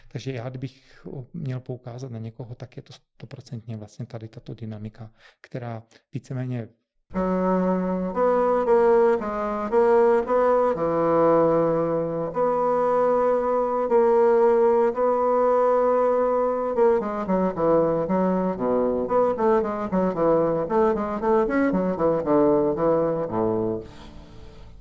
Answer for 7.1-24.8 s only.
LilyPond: \new Staff \with { instrumentName = "bassoon" } { \time 4/4 \tempo 4 = 115 fis2 b4 ais4 | gis4 ais4 b4 e4~ | e2 b2~ | b4 ais2 b4~ |
b2~ b8 ais8 gis8 fis8 | e4 fis4 b,4 b8 a8 | gis8 fis8 e4 a8 gis8 a8 cis'8 | fis8 e8 d4 e4 a,4 | }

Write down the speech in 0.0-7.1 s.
Takže já, kdybych měl poukázat na někoho, tak je to stoprocentně vlastně tady tato dynamika, která víceméně